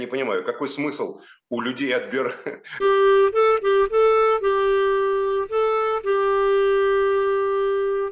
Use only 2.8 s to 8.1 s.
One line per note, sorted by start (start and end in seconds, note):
2.80 3.32 G4
3.32 3.59 A4
3.61 3.88 G4
3.89 4.40 A4
4.40 5.48 G4
5.48 6.02 A4
6.03 8.12 G4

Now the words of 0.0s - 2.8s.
не понимаю, какой смысл у людей отбер...